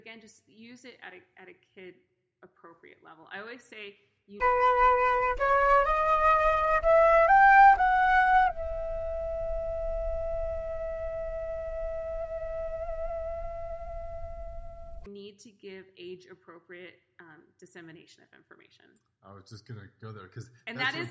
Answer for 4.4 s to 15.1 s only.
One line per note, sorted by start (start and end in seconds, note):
4.40 5.36 B4
5.39 5.85 C#5
5.85 6.82 D#5
6.82 7.27 E5
7.27 7.76 G5
7.77 8.48 F#5
8.48 15.01 E5